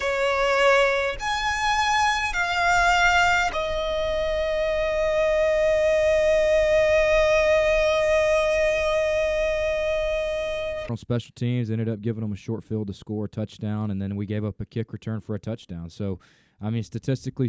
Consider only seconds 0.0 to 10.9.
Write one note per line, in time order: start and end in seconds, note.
0.00 1.16 C#5
1.19 2.33 G#5
2.33 3.50 F5
3.52 10.88 D#5